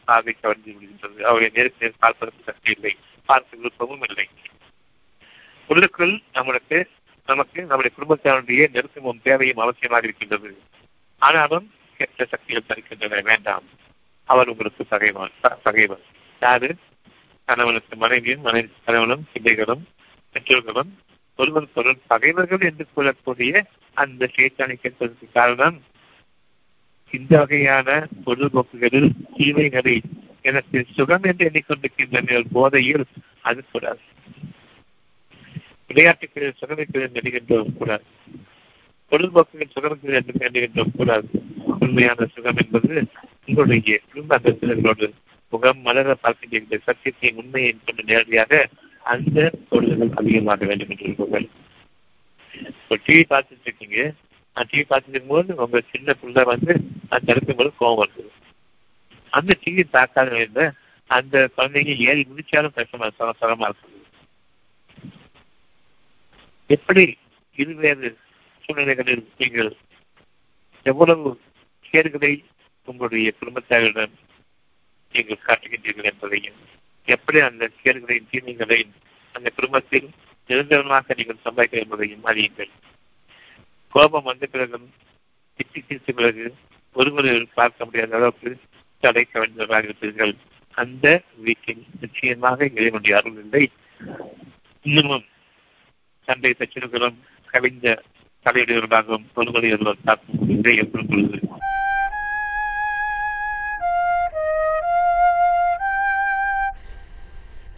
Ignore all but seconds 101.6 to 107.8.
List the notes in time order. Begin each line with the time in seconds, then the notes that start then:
101.60 G5
102.10 G#5
103.80 F5
104.32 D#5
104.80 F5
105.77 G5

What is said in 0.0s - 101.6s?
பார்வை கவர்ந்து விடுகின்றது. அவரை நேருக்கு நேர் பார்ப்பதற்கு சக்தி இல்லை. பார்த்து விருப்பமும் இல்லை உள்ளுக்குள் நம்மளுக்கு நமக்கு நம்முடைய குடும்பத்தினருடைய நெருக்கமும் தேவையும் அவசியமாக இருக்கின்றது. ஆனாலும் கெட்ட சக்திகள் தருக்கின்றன வேண்டாம். அவர் உங்களுக்கு பகைவான் பகைவர் யாரு? கணவனுக்கு மனைவியும் மனைவி கணவனும் பிள்ளைகளும் பெற்றோர்களும் ஒருவர் பொருள் பகைவர்கள் என்று கூறக்கூடிய அந்த சேத்தானை கேட்பதற்கு காரணம் இந்த வகையான பொழுதுபோக்குகளில் தீமைகளை எனக்கு சுகம் என்று எண்ணிக்கொண்டிருக்கின்ற போதையில் அது கூடாது. விளையாட்டுக்கு சுகமிக்கிறது எண்ணுகின்றோம் கூடாது. பொழுதுபோக்குகள் சுகங்கள் என்று எண்ணுகின்றோம் கூடாது. உண்மையான சுகம் என்பது உங்களுடைய குடும்ப அங்கத்தினர்களோடு முகம் மலர பார்க்கின்ற சத்தியத்தை உண்மையை கொண்டு நேரடியாக அந்த பொழுதுகள் அதிகமாக வேண்டும் என்று இருப்பவர்கள் இப்போ டிவி பார்த்துட்டு இருக்கீங்க. நான் டிவி பார்த்துட்டு இருக்கும்போது உங்க சின்ன பிள்ளை வந்து நான் தடுக்கும் போது கோவம் வருது. அந்த டிவி பார்க்காத இருந்த அந்த குழந்தைங்க ஏறி முடிச்சாலும் கஷ்டமா சரமா இருக்குது எப்படி இருவேறு சூழ்நிலைகளில் நீங்கள் எவ்வளவு கேடுகளை உங்களுடைய குடும்பத்தாரிடம் நீங்கள் காட்டுகின்றீர்கள் என்பதையும் எப்படி அந்த கேடுகளின் தீமைகளை அந்த குடும்பத்தில் நிரந்தரமாக நீங்கள் சம்பாதிக்க என்பதையும் அறியுங்கள். கோபம் வந்த பிறகும் திட்டி தீர்த்த பிறகு ஒருவரை பார்க்க முடியாத அளவுக்கு தடைக்க வேண்டியவராக இருப்பீர்கள் அந்த வீட்டில் நிச்சயமாக இறைவனுடைய அருள் இல்லை. இன்னமும் சண்டை சச்சரவுகளும் கவிழ்ந்த தலையுடையவர்களாகவும் ஒருவரை ஒருவர் தாக்கும் இதை பொழுது